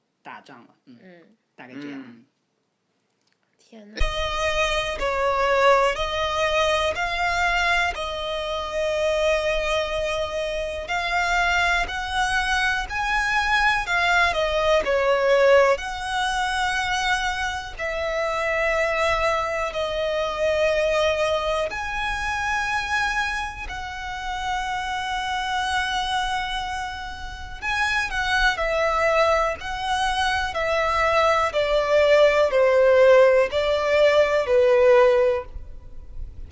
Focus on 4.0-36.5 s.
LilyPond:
\new Staff \with { instrumentName = "violin" } { \time 4/4 \tempo 4 = 61 dis''4 cis''4 dis''4 f''4 | dis''2. f''4 | fis''4 gis''4 f''8 dis''8 cis''4 | fis''2 e''2 |
dis''2 gis''2 | fis''1 | gis''8 fis''8 e''4 fis''4 e''4 | d''4 c''4 d''4 b'4 | }